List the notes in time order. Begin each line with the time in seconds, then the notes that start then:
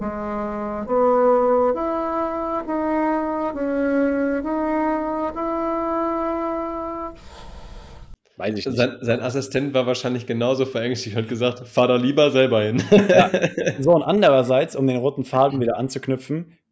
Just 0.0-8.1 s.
0.00 G#3
0.86 B3
1.73 E4
2.66 D#4
3.53 C#4
4.42 D#4
5.34 E4